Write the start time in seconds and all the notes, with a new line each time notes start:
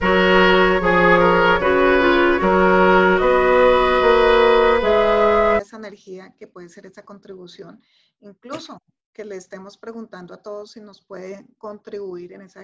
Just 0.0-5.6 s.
0.01 F#3 F#4 A#4 C#5
0.80 F3 G#4
1.19 A#4
1.59 C#3 F#4 B4
2.00 F4
2.37 F#3 F#4 A#4
3.17 B3 B4 D#5
4.01 A#3
4.81 G#3 G#4 E5